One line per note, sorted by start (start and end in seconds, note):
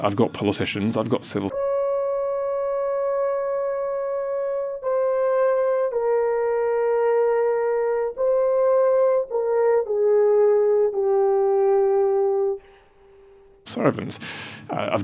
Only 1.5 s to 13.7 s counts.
1.50 4.82 C#5
4.82 5.91 C5
5.91 8.14 A#4
8.16 9.27 C5
9.30 9.86 A#4
9.86 10.92 G#4
10.92 12.59 G4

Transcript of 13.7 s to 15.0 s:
servants, I've